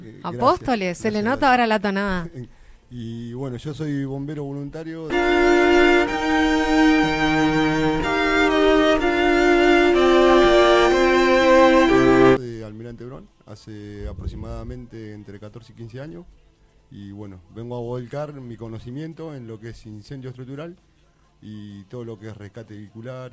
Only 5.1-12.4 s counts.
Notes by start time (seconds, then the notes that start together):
5.10 D4 F4 A#4 F5
6.07 D#4 G5
7.03 D#3
8.02 D#4 G4 F5
8.49 D#5
8.98 D4 F4 F5
9.93 C4 D5 G5
10.44 A#3
10.90 C4 C5
11.40 E4
11.88 C3 G4